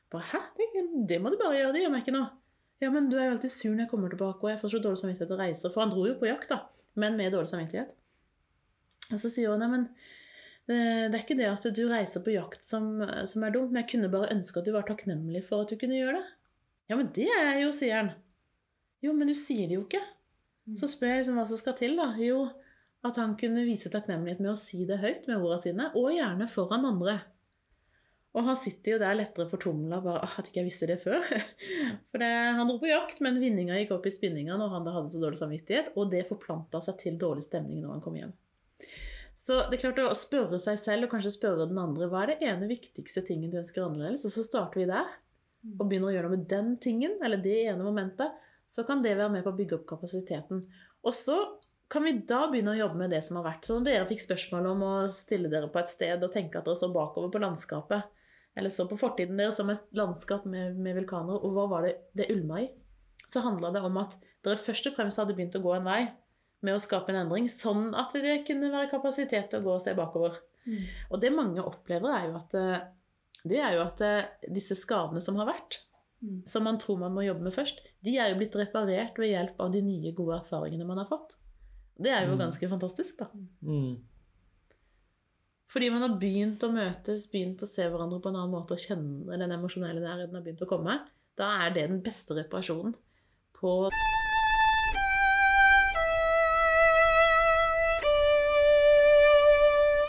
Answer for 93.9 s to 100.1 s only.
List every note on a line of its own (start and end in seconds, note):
93.90 94.93 A5
94.94 95.94 G5
95.94 98.01 E5
98.02 100.09 D5